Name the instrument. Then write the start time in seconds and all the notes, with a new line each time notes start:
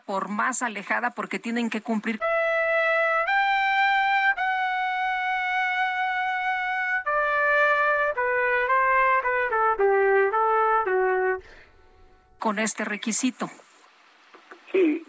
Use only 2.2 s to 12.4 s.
trumpet
2.20 E5
3.26 G5
4.36 F#5
7.05 D5
8.16 B4
8.68 C5
9.23 B4
9.50 A4
9.78 G4
10.32 A4
10.86 F#4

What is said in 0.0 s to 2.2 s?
por más alejada, porque tienen que cumplir